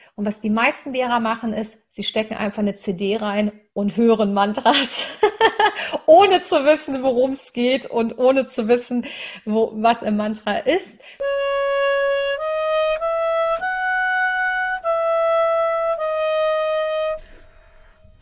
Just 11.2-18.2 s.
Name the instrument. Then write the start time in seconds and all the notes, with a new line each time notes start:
clarinet
11.20 C#5
12.37 D#5
12.99 E5
13.59 F#5
14.83 E5
15.97 D#5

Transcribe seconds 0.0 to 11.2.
Und was die meisten Lehrer machen, ist, sie stecken einfach eine CD rein und hören Mantras, ohne zu wissen, worum es geht und ohne zu wissen, wo, was im Mantra ist.